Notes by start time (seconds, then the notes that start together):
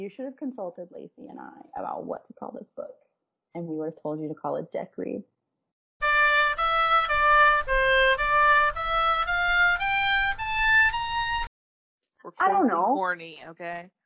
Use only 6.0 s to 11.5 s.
6.01 D5
6.57 E5
7.08 D5
7.67 C5
8.17 D5
8.75 E5
9.26 F5
9.79 G5
10.38 A5
10.92 A#5